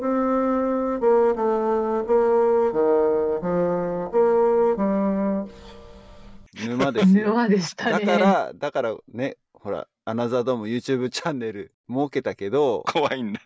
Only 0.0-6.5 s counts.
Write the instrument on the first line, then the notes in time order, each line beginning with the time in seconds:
bassoon
0.00 C4
1.00 A#3
1.35 A3
2.07 A#3
2.72 D#3
3.41 F3
4.11 A#3
4.76 G3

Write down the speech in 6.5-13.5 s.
沼ですよ。沼でしただね。から、だからね、ほら、アナザードーム YouTube チャンネル設けたけど、怖いんだ。